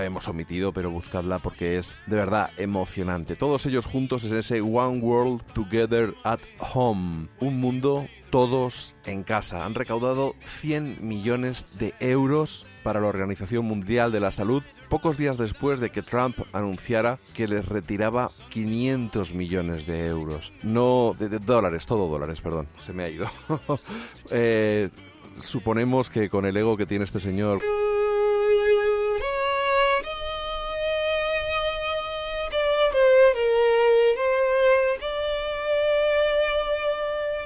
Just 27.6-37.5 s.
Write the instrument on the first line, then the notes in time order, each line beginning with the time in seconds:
violin
27.60 G#4
29.20 C#5
30.03 D#5
32.51 D5
32.93 C5
33.34 A#4
34.16 C5
35.00 D5